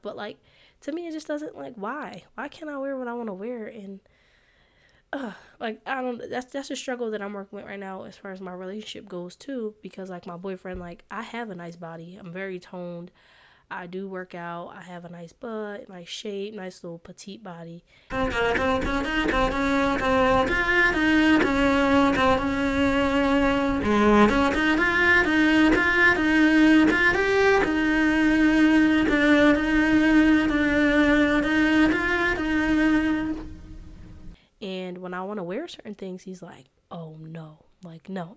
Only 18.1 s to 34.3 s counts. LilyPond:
\new Staff \with { instrumentName = "cello" } { \time 4/4 \tempo 4 = 126 c'8 ais8 c'8 cis'8 dis'8 c'8 cis'4 | c'4 f'4 dis'4 cis'4~ | cis'8 c'8 cis'2. | gis4 cis'8 dis'8 f'4 dis'4 |
f'4 dis'4. f'8 g'4 | dis'2. d'4 | dis'2 d'2 | dis'4 f'4 dis'2 | }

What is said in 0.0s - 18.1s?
But like to me it just doesn't like why? Why can't I wear what I want to wear? And uh, like I don't that's that's a struggle that I'm working with right now as far as my relationship goes too because like my boyfriend like I have a nice body. I'm very toned. I do work out. I have a nice butt nice shape nice little petite body.